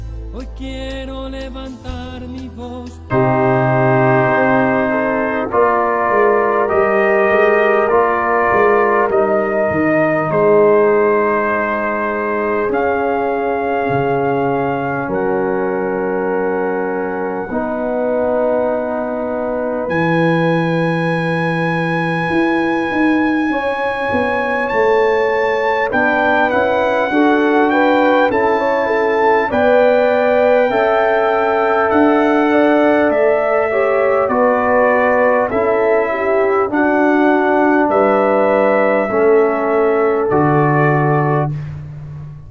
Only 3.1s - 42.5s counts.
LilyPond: <<
  \new Staff \with { instrumentName = "trumpet" } { \time 4/4 \tempo 4 = 50 c''2 d''4 dis''4 | d''4 dis''4 c''2 | f''2 fis''2~ | fis''2 gis''2~ |
gis''2 a''4 g''8 fis''8~ | fis''8 g''8 a''4 g''2 | fis''4 e''4 d''4 e''4 | fis''4 e''2 d''4 | }
  \new Staff \with { instrumentName = "horn" } { \time 4/4 g'4. a'8 ais'2~ | ais'2 gis'2~ | gis'2 ais'2 | b'1~ |
b'4 cis''2 b'4 | a'8 b'8 a'16 cis''16 a'8 d''4 e''4~ | e''8 d''4 cis''8 b'4 a'8 g'8 | fis'4 b'4 a'2 | }
  \new Staff \with { instrumentName = "trombone" } { \time 4/4 dis'2 f'4 g'4 | f'4 dis'2. | cis'1 | dis'2 e'2~ |
e'2. d'8 e'8 | fis'4 e'4 b'4 a'4~ | a'4. g'8 fis'4 e'4 | d'2 cis'4 fis'4 | }
  \new Staff \with { instrumentName = "tuba" } { \time 4/4 c4 c'4 ais8 gis8 g8 gis8 | ais8 gis8 g8 dis8 gis2 | cis'4 cis4 fis2 | b2 e2 |
e'8 dis'8 cis'8 b8 a4 b8 cis'8 | d'4 cis'4 b4 cis'4 | d'4 a4 b4 cis'4 | d'4 g4 a4 d4 | }
>>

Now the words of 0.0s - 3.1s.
Hoy quiero levantar mi voz